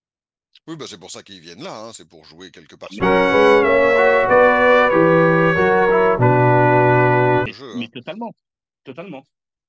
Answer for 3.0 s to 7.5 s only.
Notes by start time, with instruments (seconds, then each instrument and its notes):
3.00 tuba F#3, trombone C#4, horn A#4, trumpet F#5
3.31 tuba G#3, horn B4
3.63 tuba A#3, horn C#5, trumpet E5
3.97 trombone F#4
4.28 tuba B3, horn B4, trumpet D5
4.89 tuba E3, trombone G4, trumpet C#5
5.54 tuba F#3, trombone F#4, horn A#4
5.90 trombone E4
6.18 tuba B2, trombone D4, horn F#4, trumpet B4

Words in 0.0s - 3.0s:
Oui, bah c'est pour ça qu'ils viennent là, hein, c'est pour jouer quelque part ce